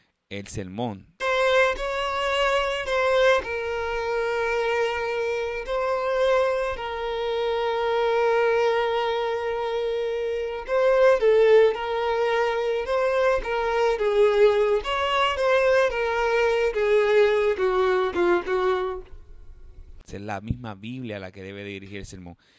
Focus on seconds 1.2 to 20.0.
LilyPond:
\new Staff \with { instrumentName = "violin" } { \time 4/4 \tempo 4 = 108 c''4 cis''2 c''4 | ais'1 | c''2 ais'2~ | ais'1~ |
ais'4 c''4 a'4 ais'4~ | ais'4 c''4 ais'4 gis'4~ | gis'8 cis''4 c''4 ais'4. | gis'4. fis'4 f'8 fis'4 | }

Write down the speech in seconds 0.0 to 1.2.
el sermón.